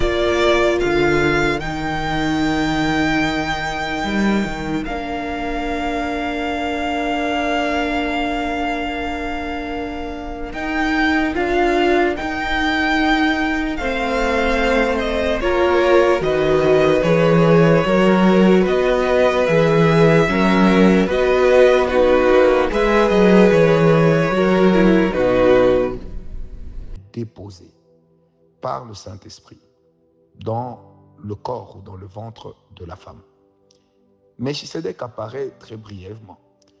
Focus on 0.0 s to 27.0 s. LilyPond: <<
  \new Staff \with { instrumentName = "violin" } { \time 4/4 \tempo 4 = 74 d''4 f''4 g''2~ | g''2 f''2~ | f''1~ | f''4 g''4 f''4 g''4~ |
g''4 f''4. dis''8 cis''4 | dis''4 cis''2 dis''4 | e''2 dis''4 b'4 | e''8 dis''8 cis''2 b'4 | }
  \new Staff \with { instrumentName = "violin" } { \time 4/4 ais'1~ | ais'1~ | ais'1~ | ais'1~ |
ais'4 c''2 ais'4 | b'2 ais'4 b'4~ | b'4 ais'4 b'4 fis'4 | b'2 ais'4 fis'4 | }
  \new Staff \with { instrumentName = "viola" } { \time 4/4 f'2 dis'2~ | dis'2 d'2~ | d'1~ | d'4 dis'4 f'4 dis'4~ |
dis'4 c'2 f'4 | fis'4 gis'4 fis'2 | gis'4 cis'4 fis'4 dis'4 | gis'2 fis'8 e'8 dis'4 | }
  \new Staff \with { instrumentName = "cello" } { \time 4/4 ais4 d4 dis2~ | dis4 g8 dis8 ais2~ | ais1~ | ais4 dis'4 d'4 dis'4~ |
dis'4 a2 ais4 | dis4 e4 fis4 b4 | e4 fis4 b4. ais8 | gis8 fis8 e4 fis4 b,4 | }
>>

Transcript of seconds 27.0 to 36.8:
déposé par le Saint-Esprit dans le corps ou dans le ventre de la femme. Melchisedec apparaît très brièvement.